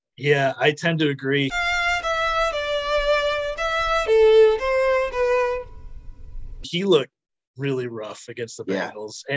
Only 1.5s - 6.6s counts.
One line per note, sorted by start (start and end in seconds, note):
1.50 2.02 F5
2.02 2.52 E5
2.52 3.55 D5
3.57 4.06 E5
4.06 4.58 A4
4.59 5.10 C5
5.12 5.64 B4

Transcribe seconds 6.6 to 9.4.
He looked really rough against the Bengals, yeah.